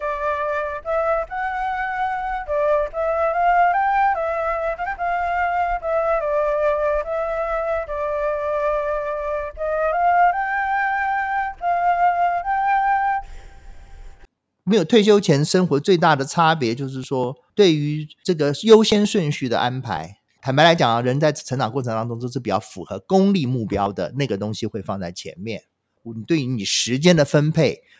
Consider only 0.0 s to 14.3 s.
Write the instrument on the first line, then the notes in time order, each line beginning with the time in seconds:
flute
0.00 D5
0.84 E5
1.28 F#5
2.47 D5
2.92 E5
3.33 F5
3.73 G5
4.14 E5
4.77 F5
4.85 G5
4.97 F5
5.81 E5
6.20 D5
7.03 E5
7.87 D5
9.56 D#5
9.92 F5
10.31 G5
11.60 F5
12.42 G5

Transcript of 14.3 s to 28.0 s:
没有退休前生活最大的差别就是说，对于这个优先顺序的安排，坦白来讲啊，人在成长过程当中都是比较符合功利目标的那个东西会放在前面。你对于你时间的分配。